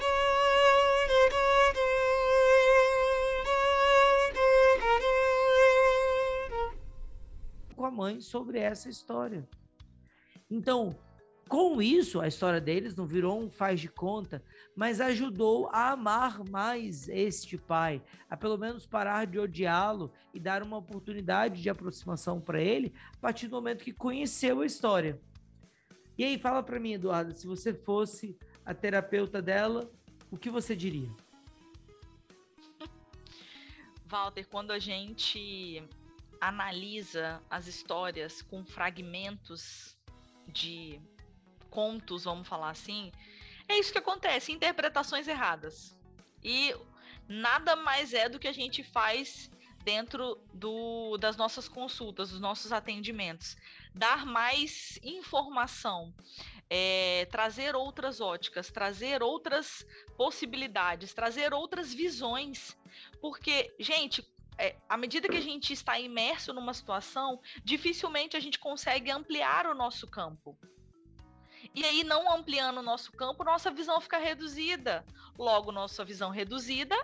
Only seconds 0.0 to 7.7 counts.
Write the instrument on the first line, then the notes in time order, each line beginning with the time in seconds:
violin
0.00 C#5
1.08 C5
1.30 C#5
1.74 C5
3.44 C#5
4.35 C5
4.80 A#4
5.00 C5
6.49 A#4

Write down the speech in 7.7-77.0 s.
com a mãe sobre essa história. Então, com isso, a história deles não virou um faz de conta, mas ajudou a amar mais este pai, a pelo menos parar de odiá-lo e dar uma oportunidade de aproximação para ele a partir do momento que conheceu a história. E aí, fala para mim, Eduardo, se você fosse a terapeuta dela, o que você diria? Walter, quando a gente analisa as histórias com fragmentos de contos, vamos falar assim, é isso que acontece, interpretações erradas. E nada mais é do que a gente faz dentro do, das nossas consultas, dos nossos atendimentos. Dar mais informação, é, trazer outras óticas, trazer outras possibilidades, trazer outras visões. Porque, gente, é, à medida que a gente está imerso numa situação, dificilmente a gente consegue ampliar o nosso campo. E aí, não ampliando o nosso campo, nossa visão fica reduzida. Logo, nossa visão reduzida,